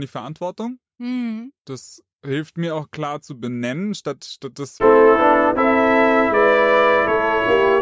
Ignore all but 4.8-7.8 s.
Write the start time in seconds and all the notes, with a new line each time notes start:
4.80 A3 C4 E4 A4
5.18 B3 D4
5.54 C4 E4 A4 E5
6.29 G#3 B4 D5
7.05 A3 A4 C#5
7.47 A#3 G4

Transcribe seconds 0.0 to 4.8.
die Verantwortung. Mhm. Das hilft mir auch klar zu benennen, statt, statt das